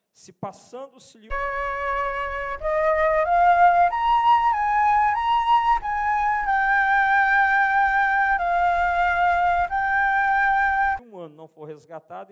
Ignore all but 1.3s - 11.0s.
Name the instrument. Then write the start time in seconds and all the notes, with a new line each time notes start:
flute
1.30 C#5
2.60 D#5
3.24 F5
3.90 A#5
4.53 G#5
5.14 A#5
5.82 G#5
6.46 G5
8.38 F5
9.69 G5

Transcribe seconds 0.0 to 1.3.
Se passando-se-lhe